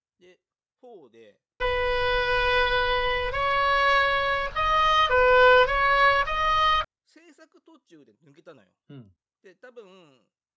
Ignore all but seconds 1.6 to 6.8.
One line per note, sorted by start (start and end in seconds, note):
1.60 3.32 B4
3.32 4.48 C#5
4.55 5.09 D#5
5.09 5.66 B4
5.66 6.25 C#5
6.26 6.84 D#5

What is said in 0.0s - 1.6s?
で、4で、